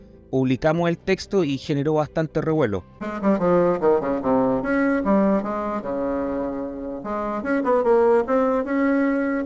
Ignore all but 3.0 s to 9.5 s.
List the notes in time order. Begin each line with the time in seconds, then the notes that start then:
3.00 G#3
3.21 G3
3.38 F3
3.80 D#3
4.00 C#3
4.22 C3
4.62 C#4
5.04 G3
5.43 G#3
5.81 C#3
7.03 G#3
7.42 C#4
7.63 B3
7.83 A#3
8.27 C4
8.64 C#4